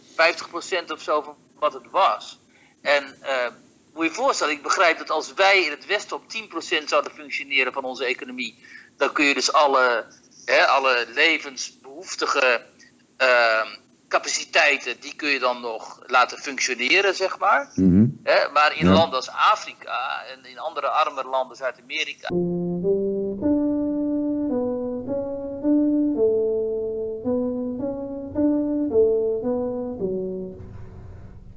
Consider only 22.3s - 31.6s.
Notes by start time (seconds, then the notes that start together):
22.30 F3
22.82 G3
23.41 D4
24.49 B3
25.06 C#4
25.62 D4
26.15 A3
27.24 B3
27.78 C#4
28.35 D4
28.90 A3
29.43 B3
29.99 F#3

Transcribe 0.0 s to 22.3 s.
50% of zo van wat het was. En eh, moet je je voorstellen, ik begrijp dat als wij in het Westen op 10% zouden functioneren van onze economie, dan kun je dus alle, hè, alle levensbehoeftige ehm, capaciteiten, die kun je dan nog laten functioneren, zeg maar. Hè, maar in Ja. landen als Afrika en in andere arme landen, Zuid-Amerika